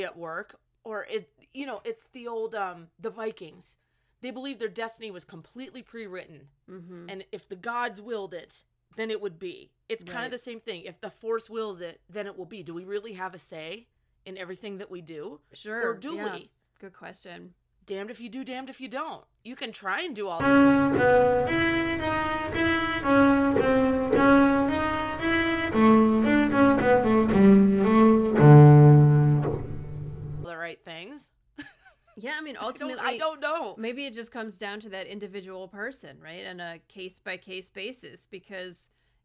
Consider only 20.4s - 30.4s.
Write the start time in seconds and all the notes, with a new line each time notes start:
20.40 C#4
20.97 B3
21.47 E4
21.99 D#4
22.54 E4
23.03 C#4
23.60 C4
24.16 C#4
24.68 D#4
25.19 E4
25.73 A3
26.24 D4
26.52 C#4
26.81 B3
27.03 A3
27.31 G3
27.84 A3
28.38 D3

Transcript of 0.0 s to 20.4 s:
at work, or is you know, it's the old um the Vikings. They believe their destiny was completely pre-written, Mm-hmm. and if the gods willed it, then it would be. It's kind Right. of the same thing. If the Force wills it, then it will be. Do we really have a say in everything that we do? Sure. Or do yeah. we? Good question. damned if you do, damned if you don't. You can try and do all